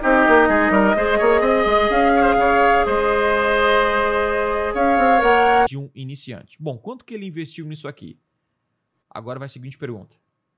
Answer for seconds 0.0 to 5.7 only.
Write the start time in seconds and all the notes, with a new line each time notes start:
0.00 C4 D#4 G4 D#5
0.27 A#3
0.48 G#3 G#4
0.70 G3 A#4
0.95 G#3 G#4 C5
1.18 A#3 C#5
1.40 C4 D#5
1.65 G#3
1.90 C#4 F5
2.15 C5 C#5
2.36 C#3 C#5
2.85 G#3 C5 D#5
4.74 C#4 C#5 F5
4.98 C4
5.18 A#3 A#4 F#5